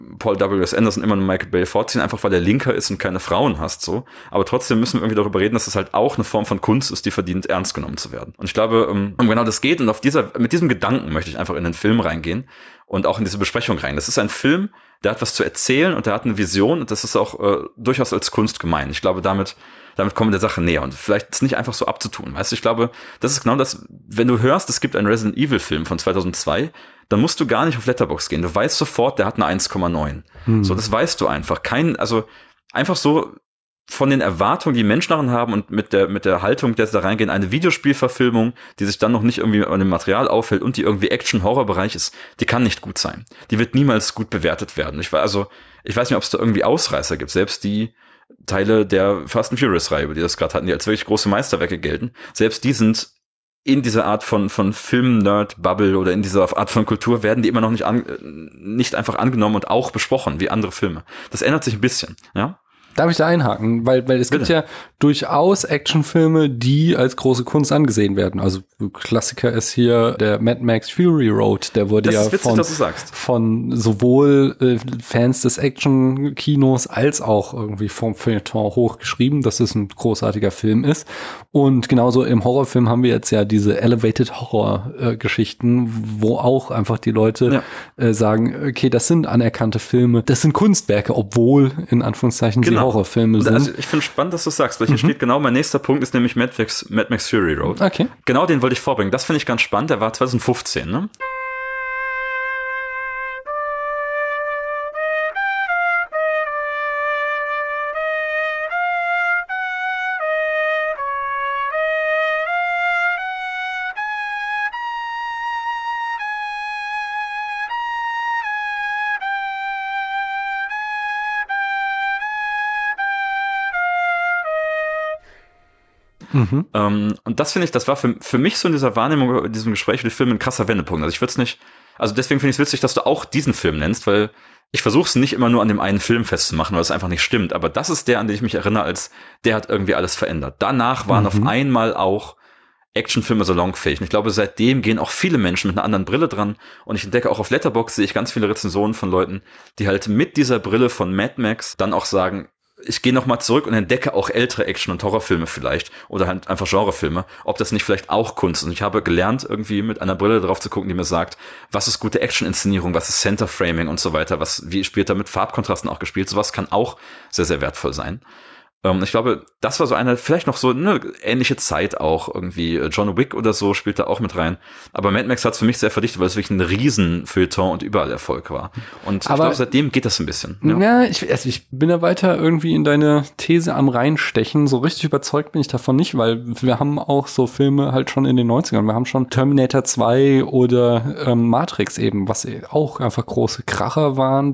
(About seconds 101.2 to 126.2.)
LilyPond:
\new Staff \with { instrumentName = "trumpet" } { \time 4/4 \tempo 4 = 80 c''2. d''4~ | d''4 dis''8 g''8 f''8 dis''8 d''4~ | d''4 dis''4 f''4 fis''4 | dis''4 cis''4 dis''4 f''4 |
fis''4 gis''4 ais''2 | gis''2 ais''4 gis''4 | g''2 gis''4 g''4 | gis''4 g''4 f''4 dis''4 | }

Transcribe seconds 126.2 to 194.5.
Mhm. Ähm, und das finde ich, das war für, für mich so in dieser Wahrnehmung, in diesem Gespräch über die Filme ein krasser Wendepunkt. Also ich würde es nicht, also deswegen finde ich es witzig, dass du auch diesen Film nennst, weil ich versuche es nicht immer nur an dem einen Film festzumachen, weil es einfach nicht stimmt. Aber das ist der, an den ich mich erinnere, als der hat irgendwie alles verändert. Danach waren mhm. auf einmal auch Actionfilme salonfähig. Und ich glaube, seitdem gehen auch viele Menschen mit einer anderen Brille dran. Und ich entdecke auch auf Letterboxd sehe ich ganz viele Rezensionen von Leuten, die halt mit dieser Brille von Mad Max dann auch sagen, ich gehe nochmal zurück und entdecke auch ältere Action- und Horrorfilme vielleicht oder halt einfach Genrefilme, ob das nicht vielleicht auch Kunst ist. Und ich habe gelernt, irgendwie mit einer Brille drauf zu gucken, die mir sagt, was ist gute Action-Inszenierung, was ist Center-Framing und so weiter, was, wie spielt da mit Farbkontrasten auch gespielt. Sowas kann auch sehr, sehr wertvoll sein. Ähm, ich glaube, das war so eine, vielleicht noch so eine ähnliche Zeit auch irgendwie. John Wick oder so spielt da auch mit rein. Aber Mad Max hat es für mich sehr verdichtet, weil es wirklich ein Riesenfeuilleton und überall Erfolg war. Und Aber, ich glaube, seitdem geht das ein bisschen. Ja, ja ich, also ich bin ja weiter irgendwie in deine These am reinstechen. So richtig überzeugt bin ich davon nicht, weil wir haben auch so Filme halt schon in den 90ern. Wir haben schon Terminator 2 oder ähm, Matrix eben, was auch einfach große Kracher waren,